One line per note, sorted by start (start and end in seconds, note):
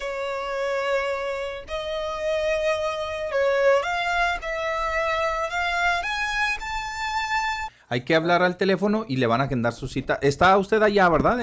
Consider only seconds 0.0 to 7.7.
0.00 1.64 C#5
1.68 3.31 D#5
3.31 3.83 C#5
3.83 4.38 F5
4.42 5.50 E5
5.50 6.02 F5
6.02 6.57 G#5
6.60 7.68 A5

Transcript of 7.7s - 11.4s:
hay que hablar al teléfono y le van a agendar su cita. ¿Está usted allá, verdad?